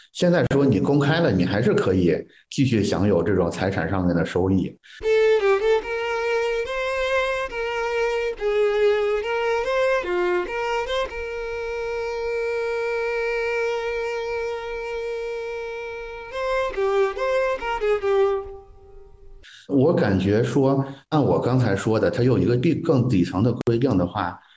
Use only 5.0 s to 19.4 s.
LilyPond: \new Staff \with { instrumentName = "violin" } { \time 4/4 \tempo 4 = 143 a'4 g'8 a'8 ais'2 | c''2 ais'2 | gis'2 ais'4 c''4 | f'4 ais'4 c''8 ais'4.~ |
ais'1~ | ais'1~ | ais'2. c''4 | g'4 c''4 ais'8 gis'8 g'4 | }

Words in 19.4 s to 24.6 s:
我感觉说，按我刚才说的，它有一个更更底层的规定的话